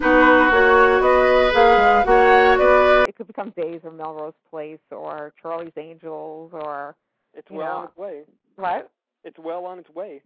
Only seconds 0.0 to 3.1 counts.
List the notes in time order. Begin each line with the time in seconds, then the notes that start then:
0.00 B3 D#4 F#4 B4
0.50 A#3 F#4 C#5
0.99 B3 B4 D#5
1.51 A#3 G#4 F5
1.76 G#3
2.04 A#3 F#4 C#5 F#5
2.57 B3 B4 D5